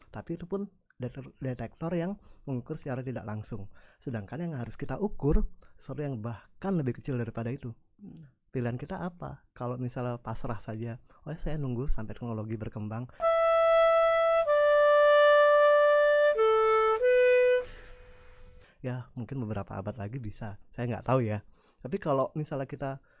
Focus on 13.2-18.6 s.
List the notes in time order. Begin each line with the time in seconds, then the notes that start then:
13.20 E5
14.45 D5
16.35 A4
17.00 B4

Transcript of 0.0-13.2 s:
tapi itu pun detektor, yang mengukur secara tidak langsung. Sedangkan yang harus kita ukur sesuatu yang bahkan lebih kecil daripada itu. Hmm. pilihan kita apa? Kalau misalnya pasrah saja oh saya nunggu sampai teknologi berkembang.